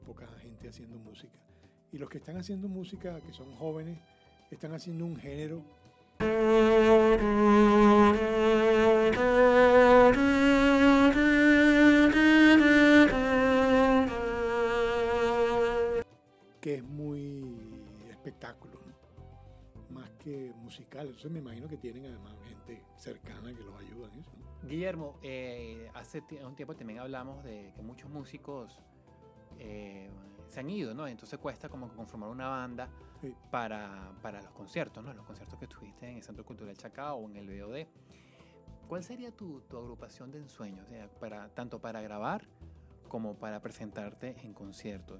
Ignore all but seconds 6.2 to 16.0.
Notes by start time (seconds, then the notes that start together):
6.20 A3
7.19 G#3
8.14 A3
9.15 B3
10.14 C#4
11.13 D4
12.12 D#4
12.59 D4
13.11 C4
14.07 A#3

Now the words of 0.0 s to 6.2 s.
poca gente haciendo música. Y los que están haciendo música, que son jóvenes, están haciendo un género